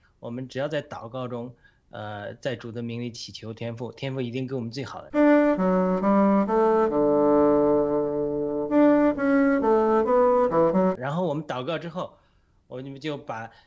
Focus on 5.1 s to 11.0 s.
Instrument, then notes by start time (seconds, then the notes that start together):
bassoon
5.13 D4
5.57 F#3
6.01 G3
6.47 A3
6.89 D3
8.69 D4
9.16 C#4
9.61 A3
10.04 B3
10.50 E3
10.72 F#3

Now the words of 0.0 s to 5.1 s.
我们只要在祷告中，呃，在主的名里祈求天赋，天赋一定给我们最好的。